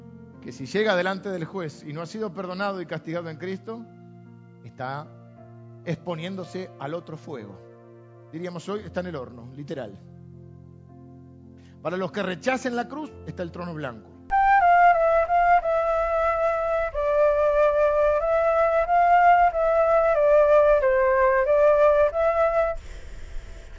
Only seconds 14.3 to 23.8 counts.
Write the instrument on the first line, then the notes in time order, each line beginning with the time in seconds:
flute
14.30 G5
14.60 F5
14.93 E5
15.27 F5
15.61 E5
16.92 D5
18.20 E5
18.86 F5
19.52 E5
20.15 D5
20.81 C5
21.45 D5
22.11 E5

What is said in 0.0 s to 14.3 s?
que si llega delante del juez y no ha sido perdonado y castigado en Cristo, está exponiéndose al otro fuego. Diríamos hoy, está en el horno, literal. Para los que rechacen la cruz, está el trono blanco,